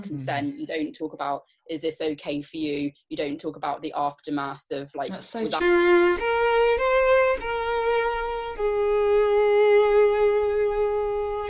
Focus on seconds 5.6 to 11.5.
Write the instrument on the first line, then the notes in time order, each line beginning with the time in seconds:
violin
5.60 F4
6.19 A#4
6.78 C5
7.40 A#4
8.55 G#4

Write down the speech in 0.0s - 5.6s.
consent you don't talk about is this okay for you you don't talk about the aftermath of like so was true.